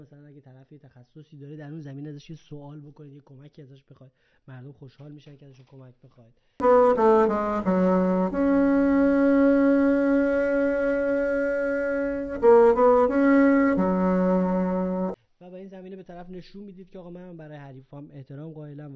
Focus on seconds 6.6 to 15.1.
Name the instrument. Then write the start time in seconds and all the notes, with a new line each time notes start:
bassoon
6.60 B3
6.96 A3
7.27 G#3
7.64 F#3
8.30 C#4
12.41 A#3
12.74 B3
13.08 C#4
13.76 F#3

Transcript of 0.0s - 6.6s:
مثلا اگه طرفی تخصصی داره در اون زمینه ازش یه سوال بکنید یه کمکی ازش بخواید مردم خوشحال میشن که ازشون کمک بخواید.